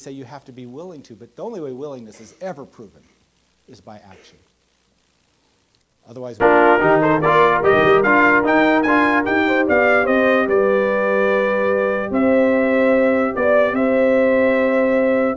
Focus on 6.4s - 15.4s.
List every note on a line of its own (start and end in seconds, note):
6.40 6.81 A#3
6.40 6.79 D4
6.40 6.79 F4
6.40 7.00 A#4
6.79 7.22 D#3
6.79 7.20 D#4
6.79 7.00 G4
7.01 7.20 A4
7.01 7.21 C5
7.20 7.62 A#3
7.20 7.63 F4
7.20 9.45 A#4
7.20 7.62 D5
7.62 7.72 G3
7.62 8.04 G4
7.62 8.02 D#5
7.73 7.83 D#3
7.84 8.04 G3
8.02 8.44 D4
8.02 8.43 F4
8.02 8.43 F5
8.43 8.84 D#4
8.43 8.85 D#4
8.43 8.82 G5
8.82 9.26 D4
8.82 9.24 F4
8.82 9.23 G#5
9.24 9.68 D#4
9.24 15.36 G4
9.24 9.65 G5
9.47 9.67 C5
9.67 10.07 B3
9.67 10.04 D5
9.67 10.06 F5
10.04 10.47 C4
10.04 10.45 C5
10.04 10.47 D#5
10.47 12.11 G3
10.47 12.10 B4
10.47 12.12 D5
12.11 13.33 C4
12.11 13.33 C5
12.11 13.35 E5
13.34 13.72 B3
13.34 13.75 D5
13.72 15.35 C4
13.72 15.36 C5
13.72 15.36 E5